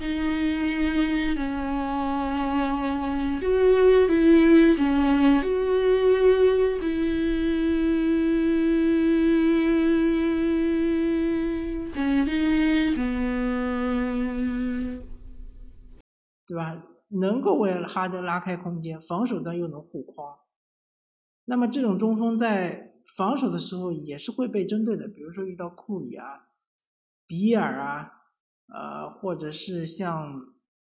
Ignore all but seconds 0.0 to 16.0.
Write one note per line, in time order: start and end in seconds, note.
0.00 1.36 D#4
1.36 3.40 C#4
3.42 4.08 F#4
4.08 4.76 E4
4.77 5.42 C#4
5.42 6.78 F#4
6.81 11.93 E4
11.95 12.26 C#4
12.26 12.95 D#4
12.95 15.00 B3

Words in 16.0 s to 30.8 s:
对吧？能够为哈登拉开空间，防守端又能护框。那么这种中锋在防守的时候也是会被针对的，比如说遇到库里啊、比尔啊，呃，或者是像，